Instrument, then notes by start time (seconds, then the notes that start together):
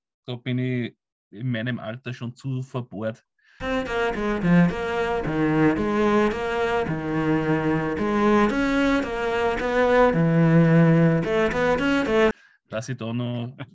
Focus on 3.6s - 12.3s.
cello
3.61 C4
3.86 A#3
4.14 G#3
4.42 F3
4.69 A#3
5.25 D#3
5.77 G#3
6.31 A#3
6.88 D#3
7.98 G#3
8.50 C#4
9.03 A#3
9.60 B3
10.13 E3
11.24 A3
11.52 B3
11.78 C#4
12.06 A3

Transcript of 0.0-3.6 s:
Da bin ich in meinem Alter schon zu verbohrt,